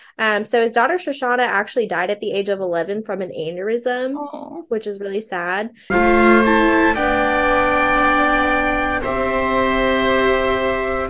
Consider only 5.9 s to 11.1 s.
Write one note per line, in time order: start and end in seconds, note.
5.90 6.95 A3
5.90 6.43 F4
5.90 6.94 C5
5.90 6.42 F5
6.45 6.96 E4
6.45 6.95 A5
6.94 9.02 B3
6.94 9.03 D4
6.94 9.01 D5
6.94 9.02 G5
9.01 11.10 C4
9.01 11.10 G4
9.01 11.08 C5
9.01 11.10 E5